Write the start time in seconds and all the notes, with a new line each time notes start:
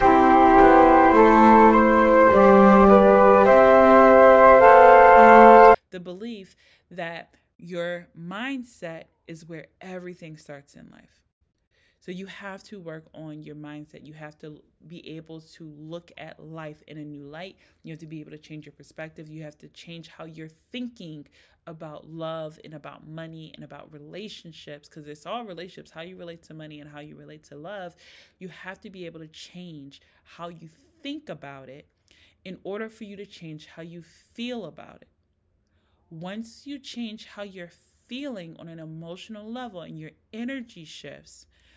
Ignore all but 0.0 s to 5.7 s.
0.00 C4 E4 G4 C5
0.59 B3
1.12 A3 A4
1.72 C5
2.30 G3 G4 D5
2.88 B4
3.45 C4 C5 E5
4.59 B3 A4 F5
5.16 A3